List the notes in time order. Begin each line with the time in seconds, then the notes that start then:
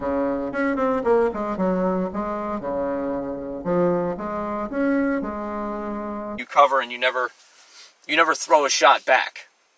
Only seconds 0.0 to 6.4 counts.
0.00 C#3
0.51 C#4
0.76 C4
1.04 A#3
1.33 G#3
1.57 F#3
2.13 G#3
2.60 C#3
3.64 F3
4.17 G#3
4.70 C#4
5.21 G#3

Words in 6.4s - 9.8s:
you cover and you never you never throw a shot back.